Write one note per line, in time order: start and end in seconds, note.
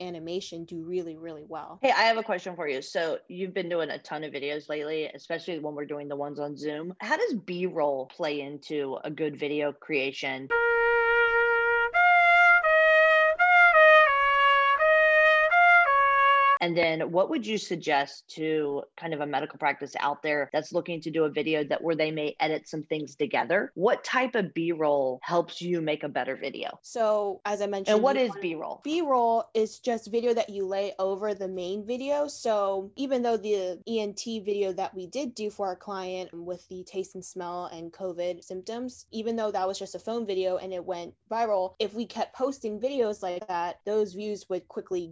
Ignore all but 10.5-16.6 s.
10.50 11.92 A#4
11.93 12.62 F5
12.62 13.33 D#5
13.39 13.73 F5
13.73 14.06 D#5
14.06 14.77 C#5
14.78 15.50 D#5
15.50 15.85 F5
15.85 16.56 C#5